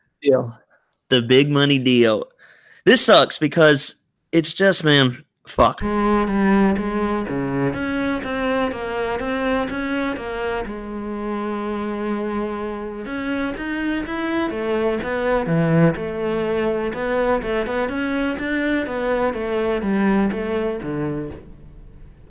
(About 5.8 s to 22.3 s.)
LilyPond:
\new Staff \with { instrumentName = "cello" } { \time 4/4 \tempo 4 = 124 gis4 g4 gis4 cis4 | cis'4 c'4 ais4 c'4 | cis'4 ais4 gis2~ | gis2. cis'4 |
dis'4 e'4 a4 b4 | e4 a2 b4 | a8 b8 cis'4 d'4 b4 | a4 g4 a4 d4 | }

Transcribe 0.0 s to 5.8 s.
deal. the big money deal. This sucks because it's just, man, fuck.